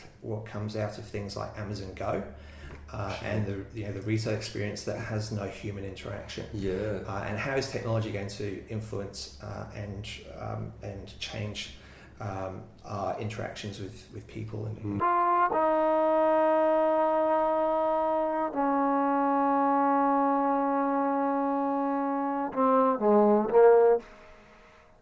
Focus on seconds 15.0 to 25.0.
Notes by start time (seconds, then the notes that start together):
15.00 F4
15.53 D#4
18.52 C#4
22.52 C4
22.99 G#3
23.49 A#3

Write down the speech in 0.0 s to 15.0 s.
what comes out of things like Amazon Go, uh, Sure. and the you know the retail experience that has no human interaction. Yeah. Uh, and how is technology going to influence uh, and um, and change um, our interactions with, with people and Mm.